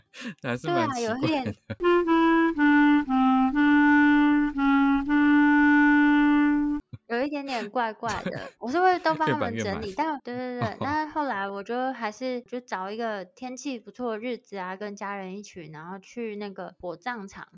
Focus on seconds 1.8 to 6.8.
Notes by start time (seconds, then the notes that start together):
1.80 F4
2.03 E4
2.54 D4
3.05 C4
3.52 D4
4.53 C#4
5.06 D4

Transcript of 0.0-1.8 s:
还是对啊，有一点。